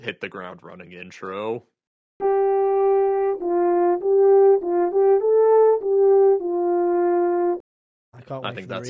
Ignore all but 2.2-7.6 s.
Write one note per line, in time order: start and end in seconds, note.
2.20 3.39 G4
3.40 4.00 F4
4.00 4.60 G4
4.61 4.91 F4
4.91 5.20 G4
5.20 5.80 A4
5.81 6.39 G4
6.39 7.59 F4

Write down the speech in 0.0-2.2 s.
hit the ground running intro.